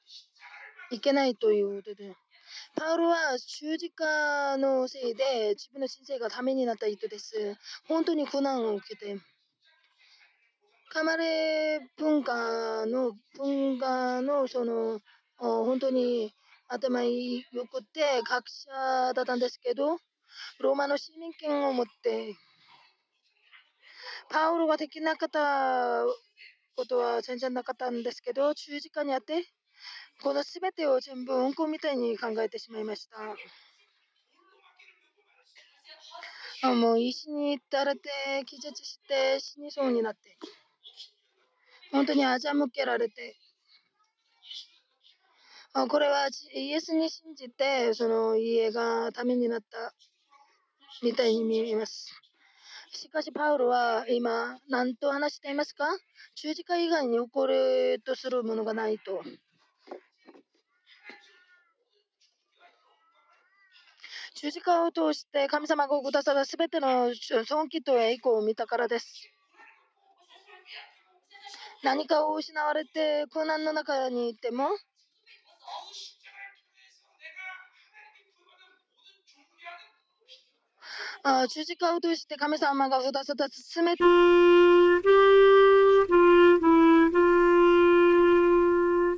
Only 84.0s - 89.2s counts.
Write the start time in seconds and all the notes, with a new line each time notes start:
84.00 F4
85.03 G4
86.08 F4
86.59 E4
87.11 F4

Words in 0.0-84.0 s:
いけないということで、パウロは十字架のせいで自分の人生がためになった人です。本当に苦難を受けて。カマレ文化の、文化の、その、本当に頭良くて、学者だったんですけど、ローマの市民権を持って、パウロができなかったことは全然なかったんですけど、十字架にあって、この全てを全部運行みたいに考えてしまいました。あもう石に打たれて、気絶して死にそうになって。本当に欺けられて、あこれはイエスに信じて、その家がためになったみたいに見えます。しかし、パウロは今、何と話していますか？十字架以外に起こるとするものがないと。十字架を通して神様がくださったすべての尊敬と栄光を見たからです。何かを失われて苦難の中にいてもあ十字架を通して神様がくださったす